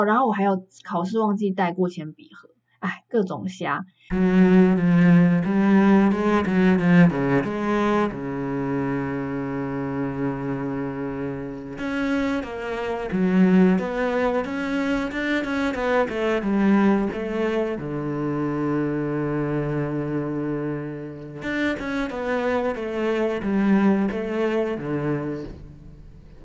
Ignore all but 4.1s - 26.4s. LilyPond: \new Staff \with { instrumentName = "cello" } { \time 4/4 \tempo 4 = 90 fis4 f4 g4 gis8 fis8 | f8 cis8 gis4 cis2~ | cis2.~ cis8 cis'8~ | cis'8 ais4 fis4 b4 cis'8~ |
cis'8 d'8 cis'8 b8 a8 g4 a8~ | a8 d2.~ d8~ | d2 d'8 cis'8 b4 | a4 g4 a4 d4 | }